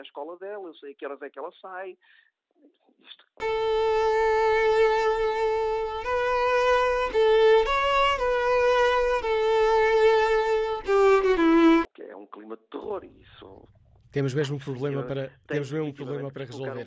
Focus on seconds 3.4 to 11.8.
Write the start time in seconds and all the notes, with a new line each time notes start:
3.40 A4
6.04 B4
7.13 A4
7.65 C#5
8.18 B4
9.21 A4
10.86 G4
11.24 F#4
11.37 E4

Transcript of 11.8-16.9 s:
é um clima de terror e isso temos mesmo um problema para, temos mesmo um problema para resolver.